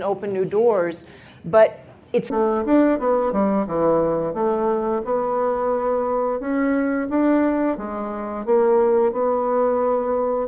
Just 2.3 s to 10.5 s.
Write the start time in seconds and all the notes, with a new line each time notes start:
2.30 A3
2.65 D4
2.99 B3
3.32 G3
3.66 E3
4.34 A3
5.04 B3
6.39 C#4
7.09 D4
7.77 G#3
8.45 A#3
9.12 B3